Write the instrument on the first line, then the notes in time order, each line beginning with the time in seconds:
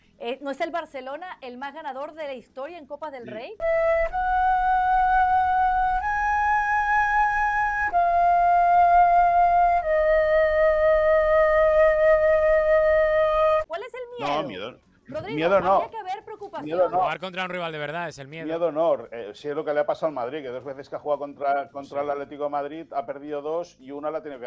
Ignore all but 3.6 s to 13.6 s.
flute
3.60 E5
4.10 F#5
6.00 G#5
7.91 F5
9.82 D#5